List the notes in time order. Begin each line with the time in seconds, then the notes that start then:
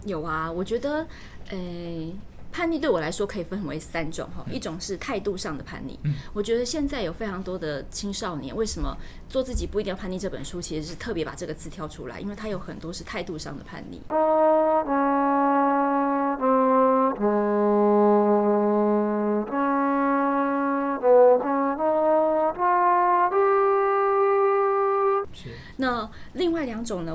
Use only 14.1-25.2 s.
14.10 D#4
14.84 C#4
16.38 C4
17.16 G#3
19.47 C#4
21.00 B3
21.43 C#4
21.77 D#4
22.54 F4
23.31 G4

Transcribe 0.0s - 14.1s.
有啊，我觉得，诶、欸。叛逆对我来说可以分为三种哈，一种是态度上的叛逆。嗯，我觉得现在有非常多的青少年，为什么做自己不一定要叛逆？这本书其实是特别把这个字挑出来，因为它有很多是态度上的叛逆。